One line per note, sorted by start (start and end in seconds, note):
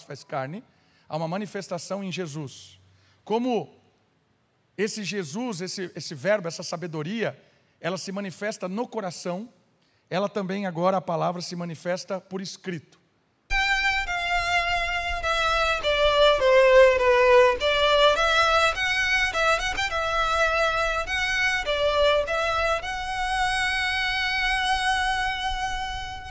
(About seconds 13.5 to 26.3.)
13.50 14.06 G5
14.06 15.22 F5
15.22 15.80 E5
15.83 16.39 D5
16.39 16.97 C5
16.97 17.56 B4
17.60 18.15 D5
18.15 18.73 E5
18.74 19.33 F#5
19.33 19.59 E5
19.59 19.74 F#5
19.76 19.89 G5
19.89 21.06 E5
21.06 21.64 F#5
21.65 22.24 D5
22.27 22.82 E5
22.82 26.30 F#5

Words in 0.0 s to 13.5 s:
faz carne, há uma manifestação em Jesus. Como esse Jesus, esse, esse verbo, essa sabedoria, ela se manifesta no coração, ela também agora a palavra se manifesta por escrito.